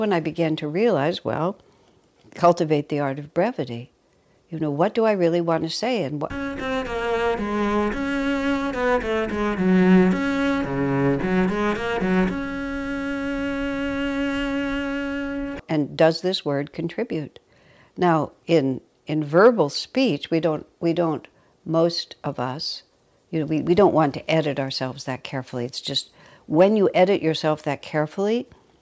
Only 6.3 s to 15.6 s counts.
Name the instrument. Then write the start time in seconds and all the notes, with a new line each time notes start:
cello
6.30 C#4
6.59 C4
6.86 A#3
7.38 G#3
7.92 C#4
8.73 B3
9.02 A3
9.30 G#3
9.57 F#3
10.12 C#4
10.64 C#3
11.22 F#3
11.48 G#3
11.75 A#3
12.00 F#3
12.29 C#4